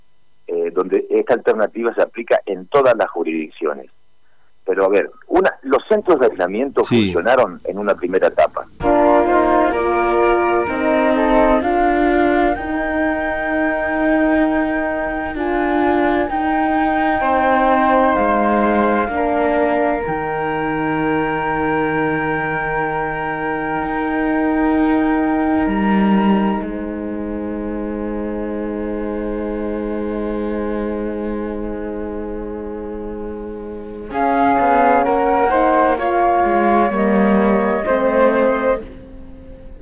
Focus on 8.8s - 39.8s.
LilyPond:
<<
  \new Staff \with { instrumentName = "flute" } { \time 4/4 \tempo 4 = 64 ais'8 c''8 d''4 dis''4 f''4 | g''2. gis''4 | g''2 f''2 | g''1~ |
g''2 ais''4 gis''4~ | gis''1~ | gis''2. f''4 | fis''4 f''4 dis''2 | }
  \new Staff \with { instrumentName = "flute" } { \time 4/4 f'4 ais'4. a'8 ais'4~ | ais'1~ | ais'4 c''2 ais'4~ | ais'1~ |
ais'2. c''4~ | c''1~ | c''2. gis'4 | ais'8 c''8 cis''2 c''4 | }
  \new Staff \with { instrumentName = "horn" } { \time 4/4 d'8 dis'8 f'4 dis'4 f'4 | dis'2. f'4 | dis'2. d'4 | dis'1~ |
dis'1~ | dis'1~ | dis'2. cis'4~ | cis'8 dis'8 f'4 ais4 c'4 | }
  \new Staff \with { instrumentName = "cello" } { \time 4/4 ais2 c'4 d'4 | dis'2. d'4 | dis'4 c'4 gis4 ais4 | dis1 |
dis'2 g4 gis4~ | gis1~ | gis2. cis'8 b8 | ais4. gis8 g4 a4 | }
>>